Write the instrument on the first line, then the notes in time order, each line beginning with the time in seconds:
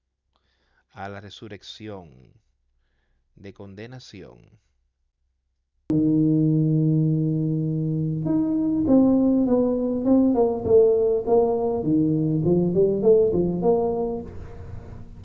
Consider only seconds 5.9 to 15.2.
tuba
5.90 D#3
8.25 D#4
8.87 C4
9.46 B3
10.04 C4
10.34 A#3
10.64 A3
11.26 A#3
11.83 D#3
12.44 F3
12.73 G3
13.02 A3
13.33 F3
13.62 A#3